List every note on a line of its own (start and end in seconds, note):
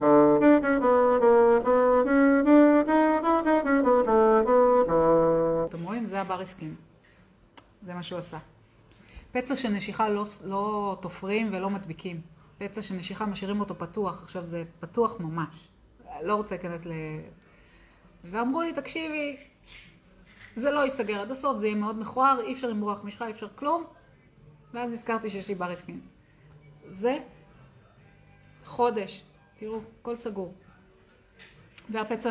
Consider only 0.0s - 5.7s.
0.01 0.40 D3
0.40 0.60 D4
0.62 0.80 C#4
0.80 1.20 B3
1.20 1.60 A#3
1.63 2.04 B3
2.04 2.44 C#4
2.44 2.85 D4
2.86 3.22 D#4
3.22 3.42 E4
3.44 3.64 D#4
3.64 3.83 C#4
3.83 4.03 B3
4.05 4.44 A3
4.44 4.84 B3
4.87 5.67 E3